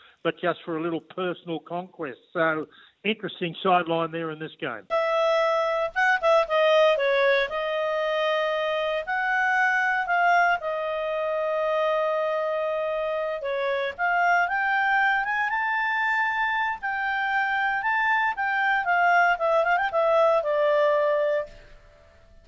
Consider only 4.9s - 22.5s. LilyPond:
\new Staff \with { instrumentName = "clarinet" } { \time 4/4 \tempo 4 = 116 e''2 fis''8 e''8 dis''4 | cis''4 dis''2. | fis''2 f''4 dis''4~ | dis''1~ |
dis''8 cis''4 f''4 g''4. | gis''8 a''2~ a''8 g''4~ | g''4 a''4 g''4 f''4 | e''8 f''16 g''16 e''4 d''2 | }